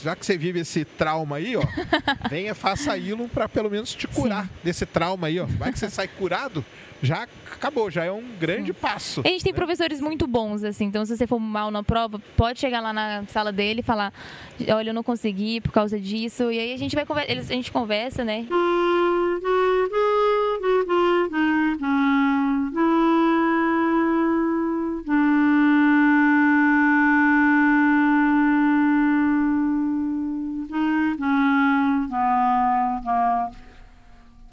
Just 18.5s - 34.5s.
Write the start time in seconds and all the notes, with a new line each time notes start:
18.50 F4
19.41 F#4
19.90 G#4
20.60 F#4
20.85 F4
21.29 D#4
21.79 C#4
22.71 E4
25.04 D4
30.69 D#4
31.18 C#4
32.08 B3
33.02 A#3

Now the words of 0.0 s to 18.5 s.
Já que você vive esse trauma aí, ó, venha, faça Ilum pra pelo menos te curar desse trauma aí, ó. Vai que você sai curado, já acabou, já é um grande passo. E a gente tem professores muito bons, assim, então se você for mal na prova, pode chegar lá na sala dele e falar, olha, eu não consegui por causa disso. E aí a gente vai conver- eles- a gente conversa, né?